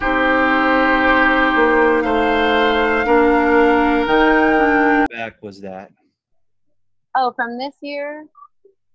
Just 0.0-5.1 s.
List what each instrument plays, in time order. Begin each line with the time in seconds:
0.00 bassoon C4, clarinet D#4, oboe G4, flute C5
1.55 bassoon A#3
2.01 bassoon A3, oboe C5, flute F5
3.05 bassoon A#3, clarinet D4, oboe A#4
4.06 bassoon D#3, clarinet D#4, flute G5
4.57 clarinet D4